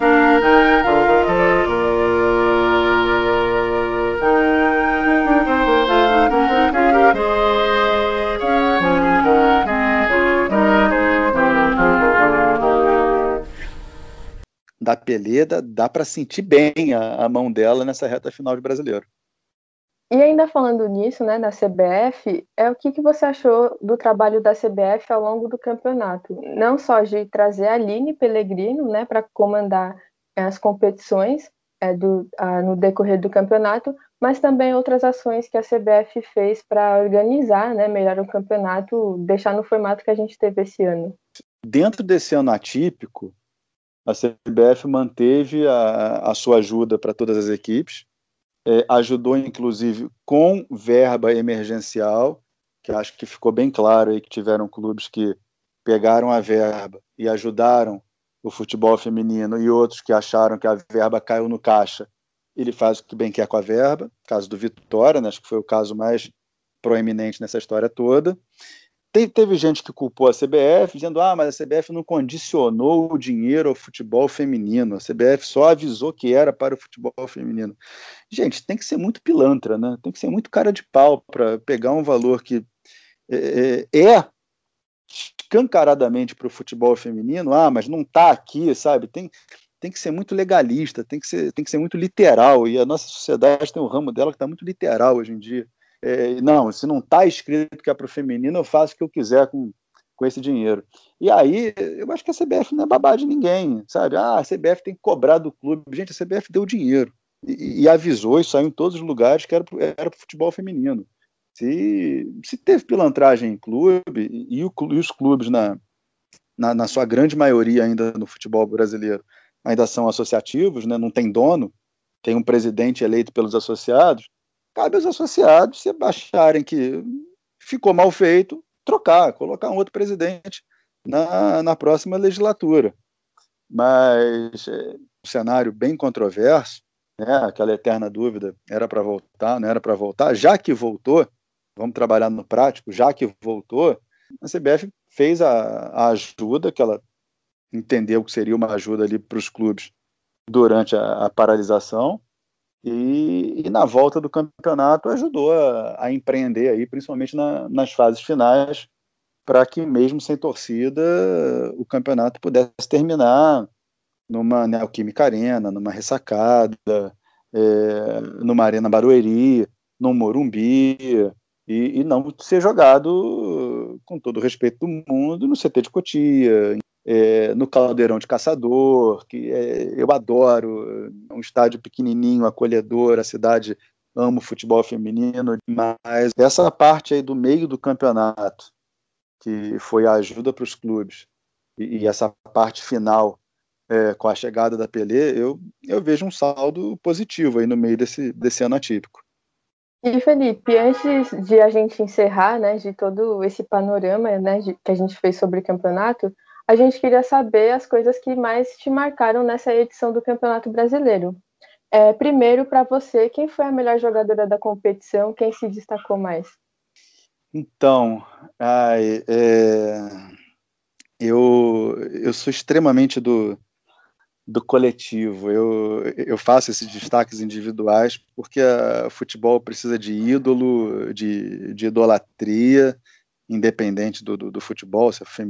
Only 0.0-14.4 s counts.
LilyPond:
<<
  \new Staff \with { instrumentName = "flute" } { \time 4/4 \tempo 4 = 143 f''4 g''4 f''4 dis''16 d''16 dis''8 | d''1~ | d''2 g''2~ | g''2 f''4 fis''4 |
f''4 dis''2. | f''8 fis''8 gis''4 fis''4 dis''4 | cis''4 dis''4 c''4. ais'8 | gis'2 g'2 | }
  \new Staff \with { instrumentName = "oboe" } { \time 4/4 ais'2. a'4 | ais'1~ | ais'1~ | ais'4 c''2 ais'4 |
gis'8 ais'8 c''2. | cis''4. gis'8 ais'4 gis'4~ | gis'4 ais'4 gis'4 g'4 | f'2 dis'2 | }
  \new Staff \with { instrumentName = "clarinet" } { \time 4/4 d'4 dis'4 f'2~ | f'1~ | f'2 dis'2~ | dis'2 f'8 dis'8 cis'8 dis'8 |
f'8 g'8 gis'2.~ | gis'4 cis'2 c'4 | f'4 dis'2 c'4~ | c'4 ais2. | }
  \new Staff \with { instrumentName = "bassoon" } { \time 4/4 ais4 dis4 d8 dis8 f4 | ais,1~ | ais,2 dis2 | dis'8 d'8 c'8 ais8 a4 ais8 c'8 |
cis'4 gis2. | cis'4 f4 dis4 gis4 | cis4 g4 gis4 e4 | f8 dis8 d4 dis2 | }
>>